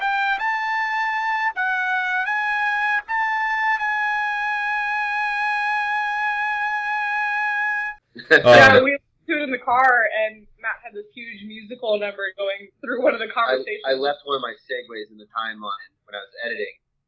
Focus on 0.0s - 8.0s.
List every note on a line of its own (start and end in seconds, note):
0.00 0.38 G5
0.38 1.52 A5
1.55 2.25 F#5
2.25 3.01 G#5
3.08 3.78 A5
3.78 7.96 G#5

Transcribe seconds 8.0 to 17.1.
yeah, Um, we listened it in the car, and Matt had this huge musical number going through one of the I. I left one of my segues in the timeline when I was editing,